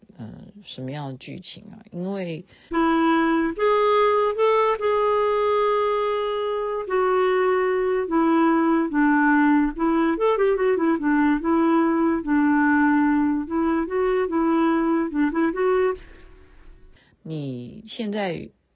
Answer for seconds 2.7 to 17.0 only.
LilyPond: \new Staff \with { instrumentName = "clarinet" } { \time 4/4 \tempo 4 = 145 e'2 gis'2 | a'4 gis'2.~ | gis'2 fis'2~ | fis'4 e'2 d'4~ |
d'4 e'4 a'8 g'8 fis'8 e'8 | d'4 e'2 d'4~ | d'2 e'4 fis'4 | e'2 d'8 e'8 fis'4 | }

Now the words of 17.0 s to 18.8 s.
你现在